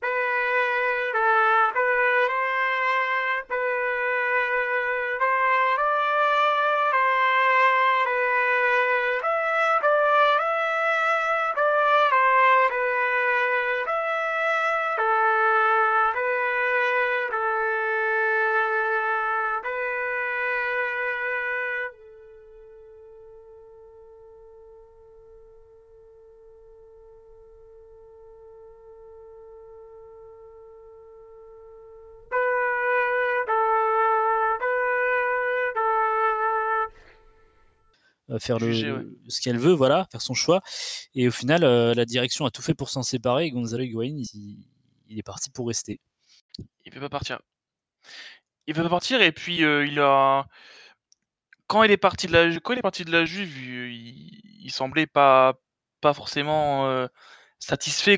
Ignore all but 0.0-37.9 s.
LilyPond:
\new Staff \with { instrumentName = "trumpet" } { \time 4/4 \tempo 4 = 52 b'4 a'8 b'8 c''4 b'4~ | b'8 c''8 d''4 c''4 b'4 | e''8 d''8 e''4 d''8 c''8 b'4 | e''4 a'4 b'4 a'4~ |
a'4 b'2 a'4~ | a'1~ | a'1 | b'4 a'4 b'4 a'4 | }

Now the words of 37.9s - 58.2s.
euh, faire le, ce qu'elle veut, voilà, faire son choix. Et au final, euh, la direction a tout fait pour s'en séparer. Et Gonzalo Higuain, il, est parti pour rester. Il veut pas partir. Il veut pas partir et puis euh, il a quand il est parti de la, quand il est parti de la Juve, il, semblait pas, pas forcément euh, satisfait,